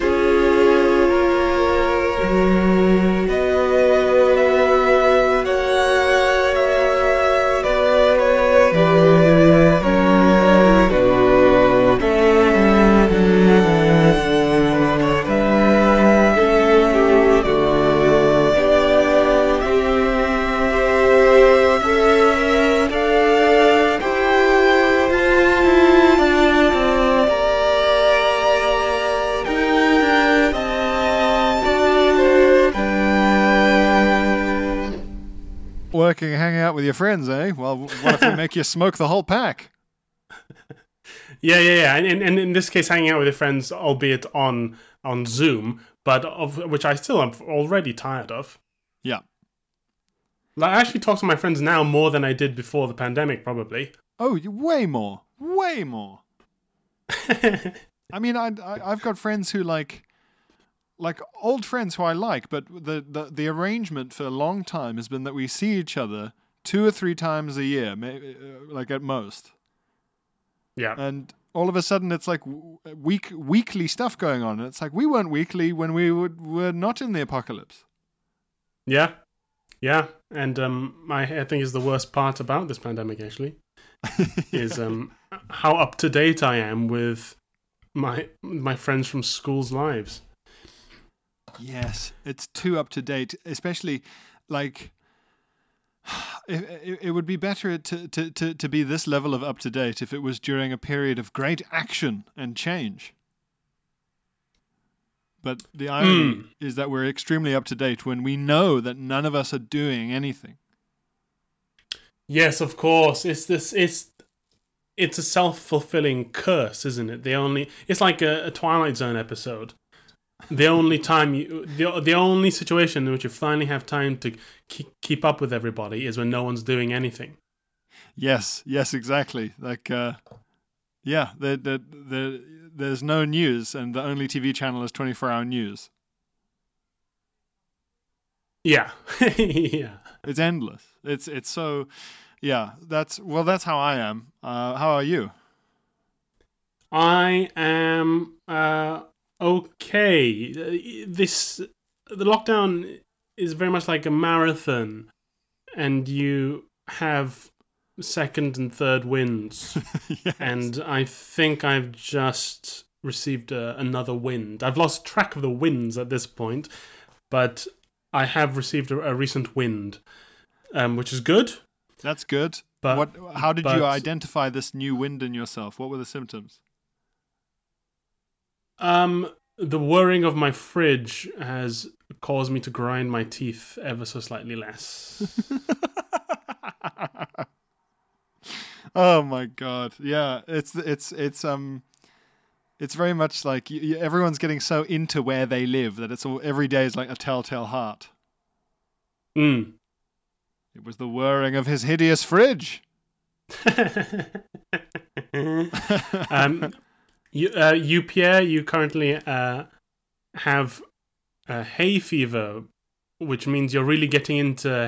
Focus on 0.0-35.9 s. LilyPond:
<<
  \new Staff \with { instrumentName = "violin" } { \time 4/4 \tempo 4 = 55 cis''2. dis''4 | e''4 fis''4 e''4 d''8 cis''8 | d''4 cis''4 b'4 e''4 | fis''2 e''2 |
d''2 e''2~ | e''4 f''4 g''4 a''4~ | a''4 ais''2 g''4 | a''2 g''2 | }
  \new Staff \with { instrumentName = "violin" } { \time 4/4 gis'4 ais'2 b'4~ | b'4 cis''2 b'4~ | b'4 ais'4 fis'4 a'4~ | a'4. b'16 cis''16 b'4 a'8 g'8 |
fis'4 g'2 c''4 | e''4 d''4 c''2 | d''2. ais'4 | dis''4 d''8 c''8 b'2 | }
  \new Staff \with { instrumentName = "viola" } { \time 4/4 f'2 fis'2~ | fis'1 | g'8 e'8 cis'8 d'16 e'16 d'4 cis'4 | d'2. cis'4 |
a4 d'4 c'4 g'4 | a'8 ais'8 a'4 g'4 f'4~ | f'4 g'2.~ | g'4 fis'4 d'2 | }
  \new Staff \with { instrumentName = "cello" } { \time 4/4 cis'4 ais4 fis4 b4~ | b4 ais2 b4 | e4 fis4 b,4 a8 g8 | fis8 e8 d4 g4 a4 |
d4 b4 c'2 | cis'4 d'4 e'4 f'8 e'8 | d'8 c'8 ais2 dis'8 d'8 | c'4 d'4 g2 | }
>>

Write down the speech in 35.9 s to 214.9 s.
working and hanging out with your friends, eh? Well, what if we make you smoke the whole pack? Yeah, yeah, yeah. And, and, and in this case, hanging out with your friends, albeit on on Zoom, but of which I still am already tired of. Yeah. Like, I actually talk to my friends now more than I did before the pandemic, probably. Oh, way more, way more. I mean, I, I I've got friends who like, like old friends who I like, but the, the the arrangement for a long time has been that we see each other two or three times a year, maybe, uh, like at most, Yeah. and all of a sudden it's like week weekly stuff going on, and it's like we weren't weekly when we would, were not in the apocalypse. Yeah, yeah, and um, my I think is the worst part about this pandemic actually is um how up to date I am with my my friends from school's lives. Yes, it's too up to date, especially like it, it, it would be better to, to, to, to be this level of up to date if it was during a period of great action and change. But the irony is that we're extremely up to date when we know that none of us are doing anything. Yes, of course. It's this. It's it's a self fulfilling curse, isn't it? The only it's like a, a Twilight Zone episode. The only time you the the only situation in which you finally have time to keep, keep up with everybody is when no one's doing anything. Yes, yes, exactly. Like, uh, yeah, the, the, the, there's no news, and the only TV channel is 24 hour news. Yeah, yeah. It's endless. It's it's so yeah, that's well that's how I am. Uh, how are you? I am uh, okay. This the lockdown is very much like a marathon, and you have second and third wins. And I think I've just received uh, another wind. I've lost track of the winds at this point, but I have received a, a recent wind, um, which is good. That's good. But- what how did you identify this new wind in yourself? What were the symptoms? Um, the whirring of my fridge has caused me to grind my teeth ever so slightly less. Oh my god. Yeah, it's it's it's um it's very much like everyone's getting so into where they live that it's all every day is like a telltale heart. Mm. It was the whirring of his hideous fridge. um, you, uh, you, Pierre, you currently uh, have uh, hay fever, which means you're really getting into